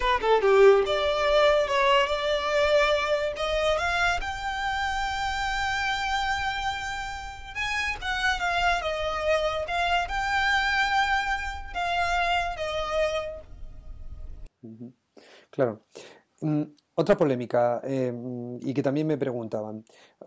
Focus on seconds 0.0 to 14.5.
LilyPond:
\new Staff \with { instrumentName = "violin" } { \time 4/4 \tempo 4 = 143 b'8 a'8 g'4 d''2 | cis''4 d''2. | dis''4 f''4 g''2~ | g''1~ |
g''2 gis''4 fis''4 | f''4 dis''2 f''4 | g''1 | f''2 dis''2 | }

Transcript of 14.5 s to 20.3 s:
Claro. Mm, otra polémica, eh, y que también me preguntaban.